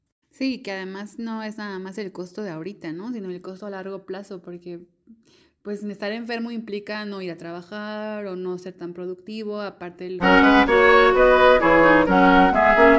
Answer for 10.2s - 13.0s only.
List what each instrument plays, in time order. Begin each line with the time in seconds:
10.20 bassoon F#3, clarinet C#4, oboe A#4, flute F#5
10.41 bassoon G#3, oboe B4
10.66 bassoon A#3, clarinet F#4, oboe C#5, flute C#5
11.13 bassoon B3, oboe B4, flute D#5
11.59 bassoon E3, clarinet E4, oboe G#4, flute C#5
11.82 clarinet D#4
12.05 bassoon F#3, clarinet C#4, oboe A#4, flute F#5
12.51 bassoon G#3, clarinet B3, oboe G#4, flute E5
12.76 bassoon A#3, clarinet C#4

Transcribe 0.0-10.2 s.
Sí, que además no es nada más el costo de ahorita, ¿no? Sino el costo a largo plazo, porque pues estar enfermo implica no ir a trabajar o no ser tan productivo, aparte el